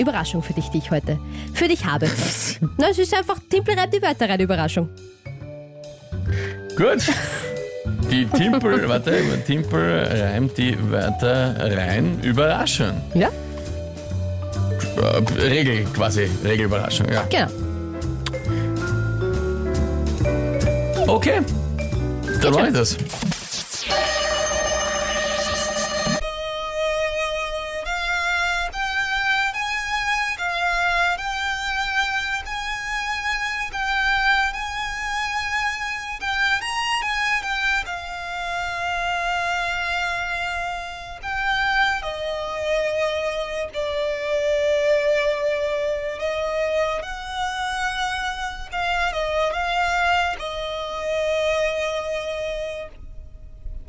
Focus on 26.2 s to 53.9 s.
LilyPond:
\new Staff \with { instrumentName = "violin" } { \time 4/4 \tempo 4 = 72 dis''2 f''4 g''4 | gis''4 f''4 g''4. gis''8~ | gis''4 g''4 gis''2 | g''8 ais''8 gis''8 g''8 f''2~ |
f''2 g''4 dis''4~ | dis''4 d''2. | dis''4 fis''2 f''8 dis''8 | f''4 dis''2. | }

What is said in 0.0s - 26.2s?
Überraschung für dich, die ich heute für dich habe. Na, es ist einfach Timpel reibt die Wörter rein, Überraschung. Gut. Die Timpel, warte, Timpel reimt die Wörter rein. Überraschung. Ja? Äh, Regel quasi, Regelüberraschung, ja. Genau. Okay, dann mache ich das.